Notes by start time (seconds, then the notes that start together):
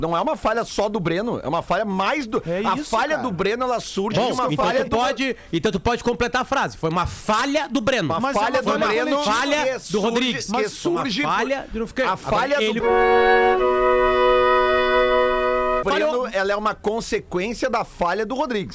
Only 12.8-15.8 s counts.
12.80 A#3 F#4 C#5 F#5
13.57 B3 B4 D#5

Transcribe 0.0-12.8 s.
Não é uma falha só do Breno. É uma falha mais do. É a isso, falha cara. do Breno, ela surge Bom, de uma então, falha tu do. pode, então tu pode completar a frase. Foi uma falha do Breno. Uma Mas é falha uma do falha Breno. Falha do Rodrigues. Mas surge. uma falha do- fiquei- A falha do.